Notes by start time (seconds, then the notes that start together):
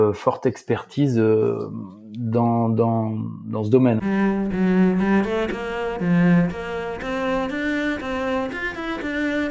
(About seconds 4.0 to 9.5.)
4.00 G3
4.52 F#3
5.00 G3
5.24 A3
5.51 A#3
6.00 F3
6.50 A#3
7.01 C4
7.50 D4
8.00 C4
8.52 F4
8.75 E4
9.01 D4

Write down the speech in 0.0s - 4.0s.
forte expertise dans, dans, dans ce domaine.